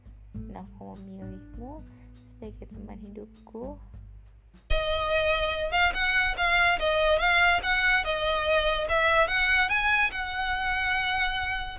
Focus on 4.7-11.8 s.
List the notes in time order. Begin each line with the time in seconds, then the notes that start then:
4.70 D#5
5.71 F5
5.94 F#5
6.37 F5
6.79 D#5
7.18 F5
7.62 F#5
8.04 D#5
8.88 E5
9.27 F#5
9.69 G#5
10.11 F#5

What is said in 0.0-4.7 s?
Dan aku memilihmu sebagai teman hidupku